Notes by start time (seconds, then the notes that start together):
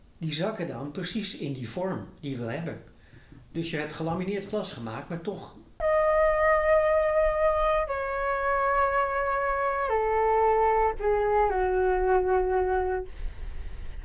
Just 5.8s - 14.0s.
5.80 D#5
7.87 C#5
9.89 A4
10.99 G#4
11.50 F#4